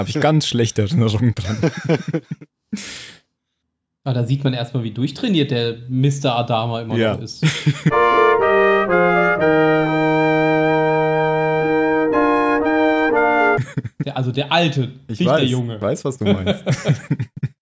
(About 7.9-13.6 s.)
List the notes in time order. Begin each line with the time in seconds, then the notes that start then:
7.90 A#3 F4 A#4 D5
8.14 A3
8.38 G3 G4 D#5
8.86 F3 G#4 C5 F5
9.14 D5
9.37 D#3 A#4 D#5 G5
9.86 D#4 A#4
11.60 D#4
12.11 D4 F4 G#5
12.60 D#4 G5
13.09 A#3 D4 F5
13.36 G#4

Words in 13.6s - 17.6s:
Der, also der alte, Ich nicht weiß, der Junge. Ich weiß, was du meinst.